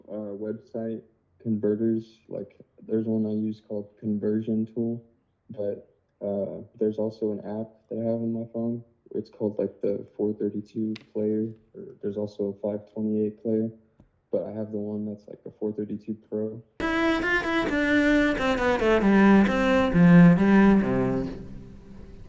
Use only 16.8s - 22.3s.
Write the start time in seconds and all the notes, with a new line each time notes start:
16.80 E4
17.22 F4
17.44 E4
17.69 D4
18.38 C4
18.58 B3
18.79 A3
19.01 G3
19.47 C4
19.93 F3
20.37 G3
20.81 C3